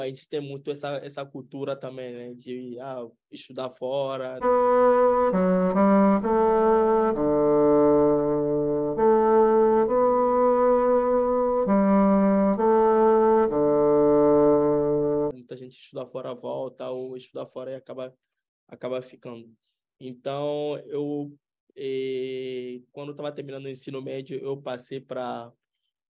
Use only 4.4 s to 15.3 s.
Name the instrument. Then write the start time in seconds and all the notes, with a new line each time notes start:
bassoon
4.40 B3
5.31 F#3
5.74 G3
6.23 A3
7.14 D3
8.95 A3
9.86 B3
11.66 G3
12.57 A3
13.49 D3